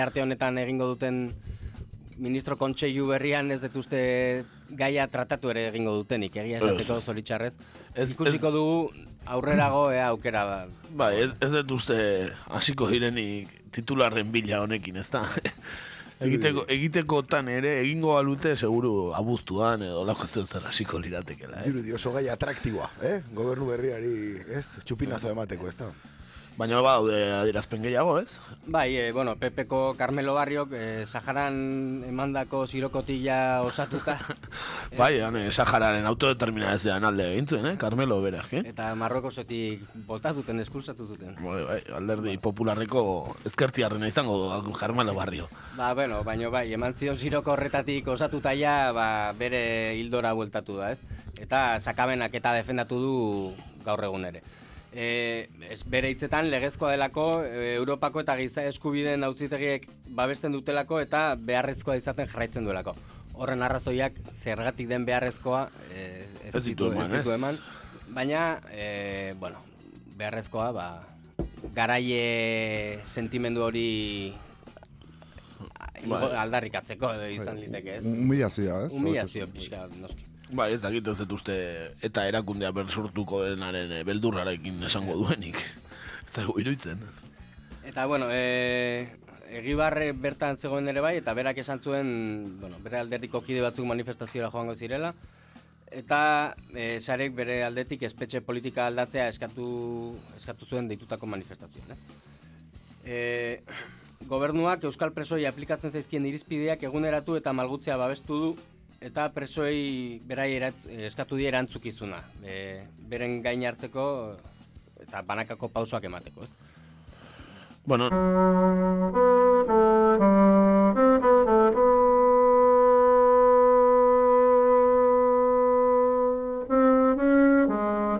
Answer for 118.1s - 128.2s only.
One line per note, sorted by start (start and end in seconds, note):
118.10 119.12 F#3
119.12 119.64 B3
119.67 120.18 A3
120.18 120.94 G3
120.94 121.20 C4
121.20 121.45 B3
121.45 121.71 A3
121.73 126.65 B3
126.68 127.15 C4
127.15 127.67 C#4
127.67 128.19 G#3